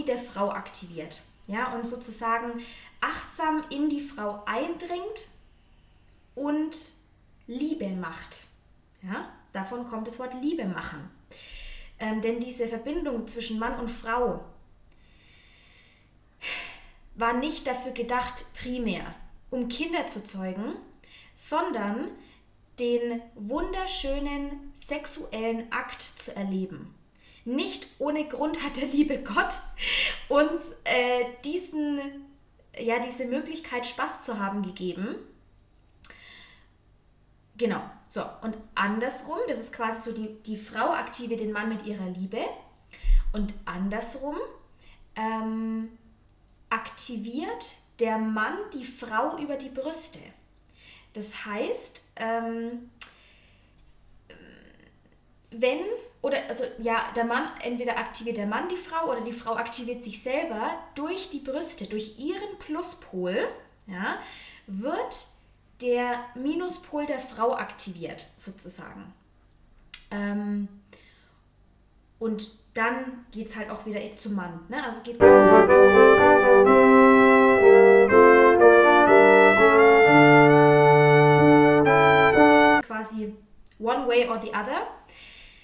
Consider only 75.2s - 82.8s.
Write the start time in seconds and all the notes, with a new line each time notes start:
75.20 G3 B3 D4 G4
75.43 F#3 A3
75.66 G3 B3 G4 D5
75.92 A3 C4
76.18 B3 D4
76.41 G3 B3
76.64 C4 E5
77.61 G3 A#3
78.08 A3 C4 F4 C5
78.57 A#3 D5
78.83 D4
79.06 G3 A#4 E5
79.55 A3 C#4 A4
79.78 F5
80.03 D3 D4
80.49 F#5
81.37 D4
81.84 C#4 E4 G5
82.32 D4 F#5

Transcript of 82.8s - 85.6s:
quasi one way or the other.